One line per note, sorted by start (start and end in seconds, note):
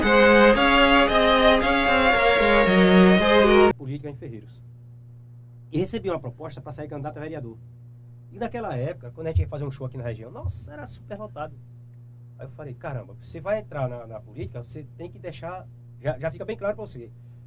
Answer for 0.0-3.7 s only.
0.00 0.55 G#3
0.00 2.11 G#4
0.00 0.56 C5
0.00 0.54 F#5
0.55 1.07 C#4
0.55 1.07 C#5
0.55 1.08 F5
1.07 1.62 C4
1.07 1.60 D#5
1.60 1.87 C#4
1.60 3.20 C#5
1.60 2.66 F5
1.87 2.13 C4
2.13 2.39 A#3
2.13 3.18 A#4
2.39 2.65 G#3
2.66 3.18 F#3
2.66 3.71 D#5
3.18 3.71 G#3
3.18 3.43 G#4
3.18 3.47 C5
3.43 3.69 F#4
3.43 3.71 A#4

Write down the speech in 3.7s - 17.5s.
política em Ferreiros. E recebi uma proposta para sair candidato a vereador. E naquela época, quando a gente ia fazer um show aqui na região, nossa, era super lotado. Aí eu falei, caramba, você vai entrar na, na política, você tem que deixar. Já, já fica bem claro para você.